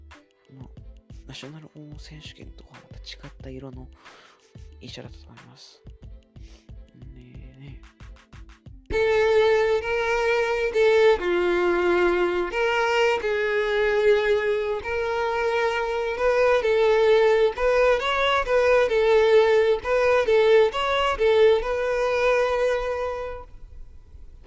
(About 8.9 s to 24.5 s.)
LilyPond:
\new Staff \with { instrumentName = "violin" } { \time 4/4 \tempo 4 = 132 a'2 ais'2 | a'4 f'2. | ais'4. gis'2~ gis'8~ | gis'4 ais'2. |
b'4 a'2 b'4 | cis''4 b'4 a'2 | b'4 a'4 cis''4 a'4 | b'1 | }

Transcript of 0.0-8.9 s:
このナショナル王選手権とはまた違った色のいい試合だったと思います。でね、